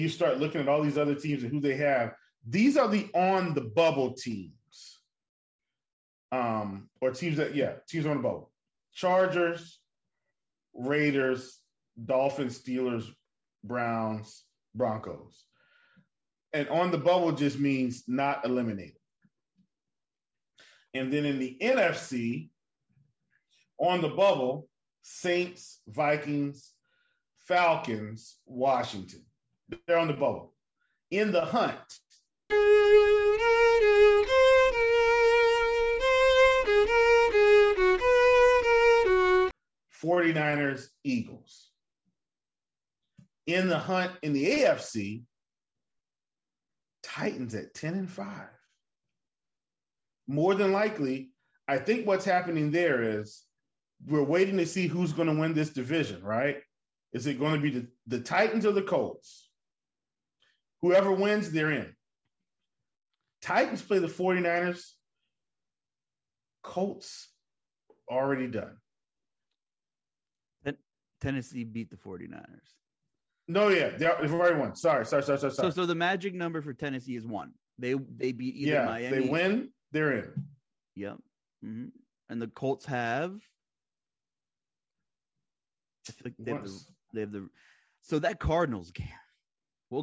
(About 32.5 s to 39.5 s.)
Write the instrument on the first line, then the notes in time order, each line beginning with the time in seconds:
violin
32.50 G#4
33.38 A#4
33.80 G#4
34.27 C5
34.71 A#4
35.99 C5
36.65 G#4
36.87 A#4
37.32 G#4
37.76 F#4
38.00 B4
38.62 A#4
39.05 F#4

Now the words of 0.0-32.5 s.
you start looking at all these other teams and who they have. These are the on the bubble teams. Um, or teams that, yeah, teams on the bubble. Chargers, Raiders, Dolphins, Steelers, Browns, Broncos. And on the bubble just means not eliminated. And then in the NFC, on the bubble, Saints, Vikings, Falcons, Washington. They're on the bubble. In the hunt,